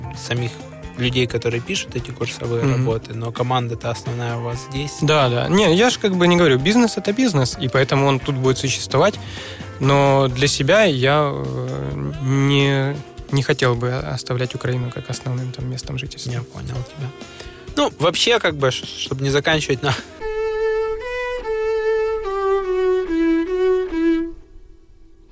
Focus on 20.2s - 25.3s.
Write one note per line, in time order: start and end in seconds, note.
20.20 21.00 A4
21.00 21.41 B4
21.43 22.24 A4
22.24 22.64 G4
22.64 23.05 F#4
23.08 23.46 E4
23.46 23.87 F#4
23.91 24.32 E4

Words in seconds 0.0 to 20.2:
самих людей, которые пишут эти курсовые Мгм. работы, но команда-то основная у вас здесь. Да, да. Не, я же как бы не говорю, бизнес это бизнес, и поэтому он тут будет существовать. Но для себя я э, не, не хотел бы оставлять Украину как основным там местом жительства. Я понял тебя. Ну, вообще, как бы, чтобы не заканчивать на,